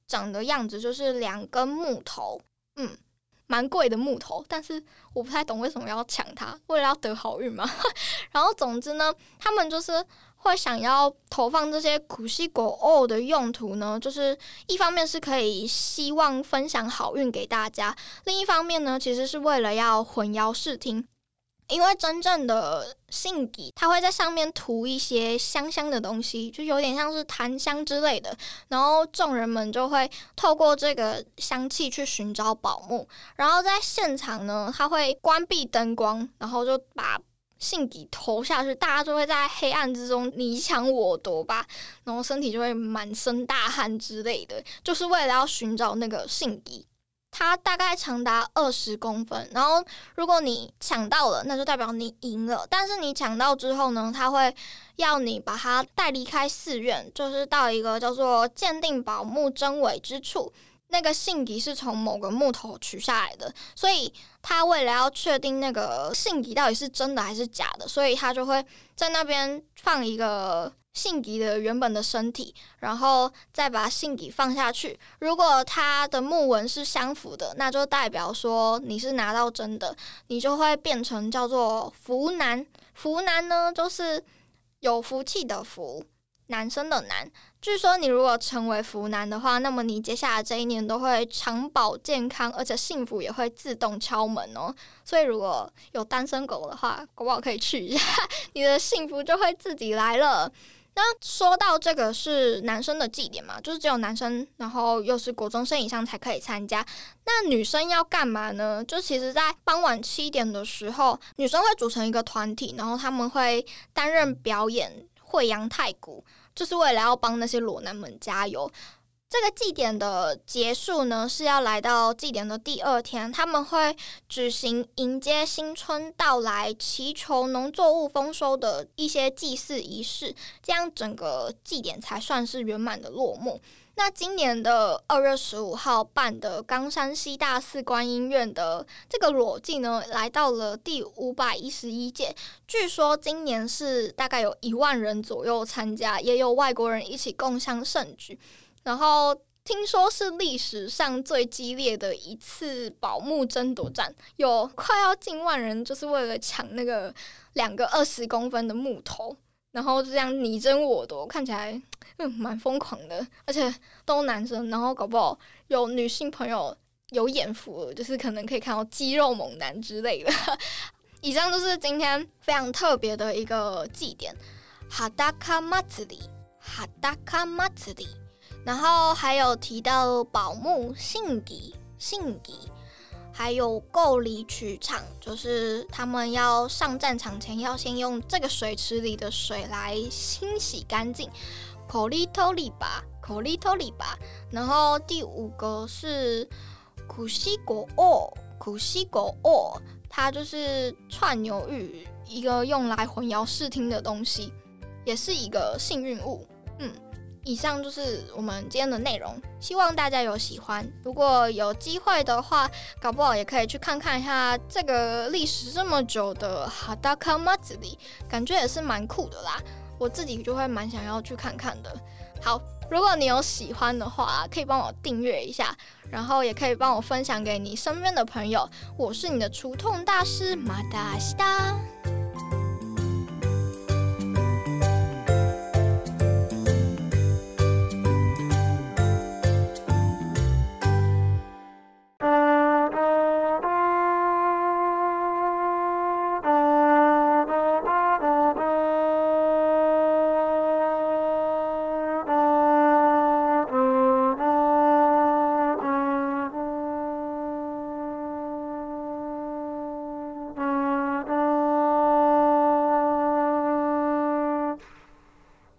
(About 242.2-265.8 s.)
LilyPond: \new Staff \with { instrumentName = "trombone" } { \time 4/4 \tempo 4 = 85 d'4 dis'4 f'2~ | f'2 d'4. dis'8 | f'8 d'8 dis'2.~ | dis'2~ dis'16 d'4.~ d'16~ |
d'16 c'4 d'2 cis'8.~ | cis'16 d'2.~ d'8.~ | d'2 cis'4 d'4~ | d'1 | }